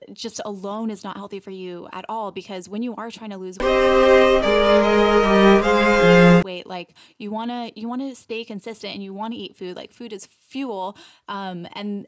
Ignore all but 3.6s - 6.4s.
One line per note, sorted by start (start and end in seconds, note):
3.60 4.43 C4
3.60 4.41 G4
3.60 4.40 C5
3.60 4.42 D#5
4.42 5.22 G#3
4.42 5.23 G#4
4.42 5.62 A#4
4.42 4.82 D5
4.82 5.62 D#5
5.22 5.59 G3
5.22 5.62 G4
5.59 5.99 G#3
5.59 6.42 G#4
5.59 6.42 C5
5.59 6.42 F5
6.02 6.42 F3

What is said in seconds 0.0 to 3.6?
just alone is not healthy for you at all because when you are trying to lose